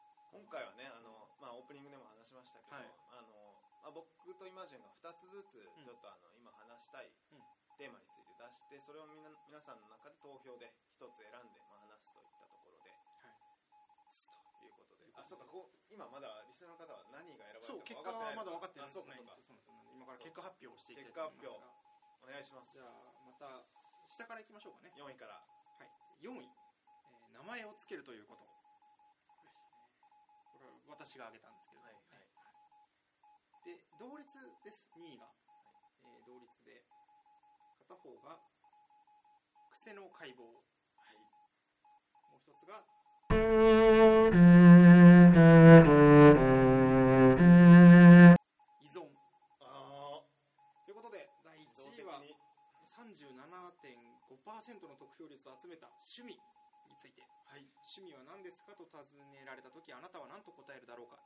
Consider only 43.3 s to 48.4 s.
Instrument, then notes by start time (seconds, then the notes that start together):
cello
43.30 A3
44.32 F3
45.34 E3
45.85 D3
46.35 C3
47.38 F3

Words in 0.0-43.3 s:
今回はねあの、まあ、オープニングでも話しましたけど、はい。あのまあ、僕とイマジンが2つずつうん。ちょっとあの、今話したいうん。テーマについて出してそれをみな皆さんの中で投票で1つ選んで、まあ、話すといったところで はい。すということで。あそうかこう今まだリスナーの方は何が選ばれたか結果はまだ分かってないあそうかそうか。そう今から結果発表をしていきたいと思いますが。結果お願いします。じゃあまた下からいきましょうかね。4位から。はい、4位、えー名前をつけるということ私が挙げたんですけれど。も、はいはい。で同率 です2位が、えー同率で片方が癖の解剖。もはい、う一つが